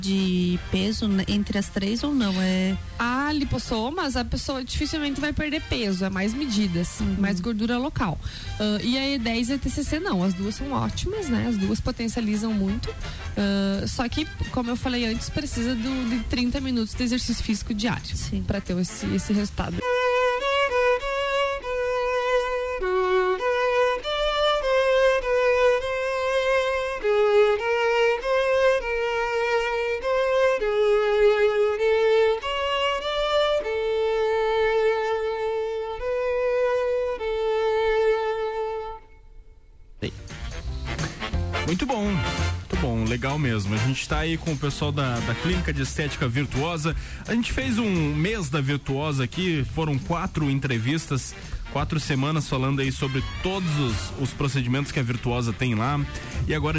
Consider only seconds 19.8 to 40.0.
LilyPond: \new Staff \with { instrumentName = "violin" } { \time 4/4 \tempo 4 = 100 b'4 cis''8 b'8 cis''4 b'4~ | b'4 fis'4 b'4 d''4 | c''4 b'4 c''2 | gis'4 ais'4 c''4 ais'4~ |
ais'4 c''4 gis'2 | a'4 cis''4 d''4 a'4~ | a'2. b'4~ | b'4 a'2. | }